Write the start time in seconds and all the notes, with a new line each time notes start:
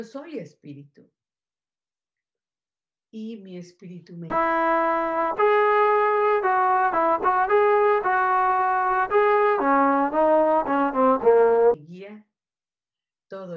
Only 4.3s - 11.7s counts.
4.30 E4
5.37 G#4
6.42 F#4
6.92 E4
7.23 F#4
7.48 G#4
8.03 F#4
9.10 G#4
9.59 C#4
10.12 D#4
10.66 C#4
10.93 C4
11.22 A#3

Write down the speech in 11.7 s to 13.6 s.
guía todo